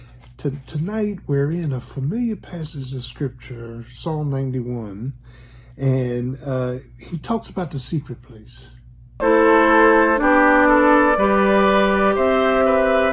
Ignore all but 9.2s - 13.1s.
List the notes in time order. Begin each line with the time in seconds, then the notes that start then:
9.20 A3 E4 A4 C5
10.16 B3 D4 G4 D5
10.68 A4
11.17 G3 G4 B4
12.15 C4 C5 E5
12.65 B4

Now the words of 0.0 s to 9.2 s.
To, tonight, we're in a familiar passage of Scripture, Psalm 91, and uh, he talks about the secret place.